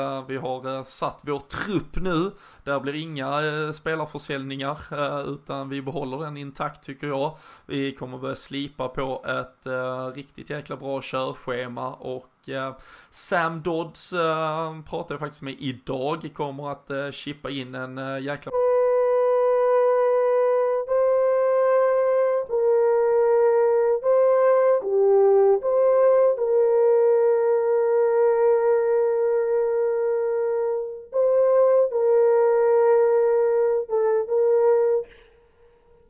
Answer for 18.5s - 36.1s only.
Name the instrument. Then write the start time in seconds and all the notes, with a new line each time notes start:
horn
18.50 B4
20.87 C5
22.49 A#4
24.02 C5
24.82 G4
25.61 C5
26.37 A#4
31.12 C5
31.91 A#4
33.88 A4
34.28 A#4